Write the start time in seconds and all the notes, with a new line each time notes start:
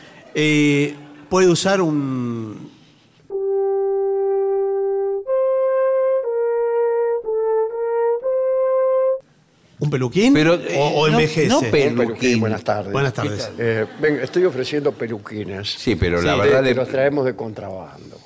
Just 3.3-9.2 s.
3.30 G4
5.25 C5
6.23 A#4
7.24 A4
7.70 A#4
8.22 C5